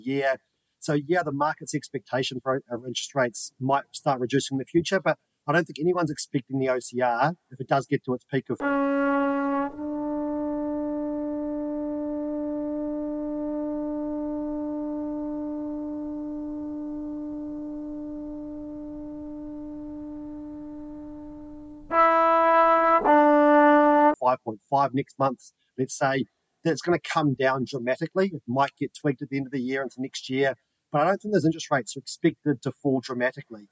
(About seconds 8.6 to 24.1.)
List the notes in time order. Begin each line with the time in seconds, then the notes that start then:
8.60 C#4
9.71 D4
21.90 E4
23.05 D4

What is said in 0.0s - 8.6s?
year. So, yeah, the market's expectation for interest rates might start reducing in the future, but I don't think anyone's expecting the OCR, if it does get to its peak of